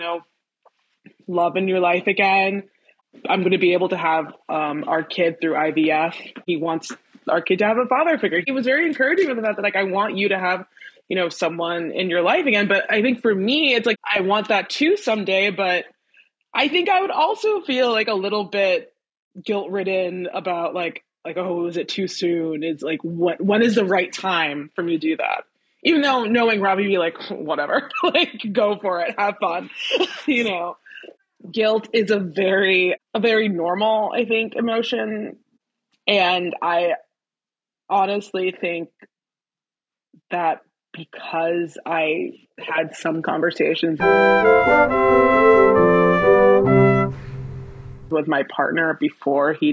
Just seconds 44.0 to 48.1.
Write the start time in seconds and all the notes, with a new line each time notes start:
44.00 G3 E4 B4 G5
44.40 A3 C5 F5
44.65 B3 D4 D5
44.87 C4 G4 E5
45.09 B3
45.30 A3 A4
45.54 G3
45.74 F3 D5
46.20 G3 B3 G4
46.63 C3 G3 E5